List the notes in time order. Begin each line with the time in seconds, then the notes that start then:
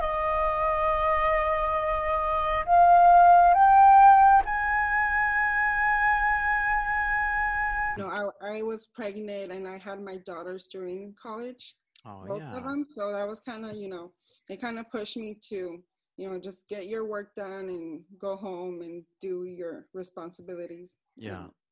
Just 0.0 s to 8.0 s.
0.00 D#5
2.65 F5
3.54 G5
4.45 G#5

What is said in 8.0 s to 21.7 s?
know, I, I was pregnant and I had my daughters during college, oh both yeah. of them. So that was kind of, you know, it kind of pushed me to, you know, just get your work done and go home and do your responsibilities. Yeah.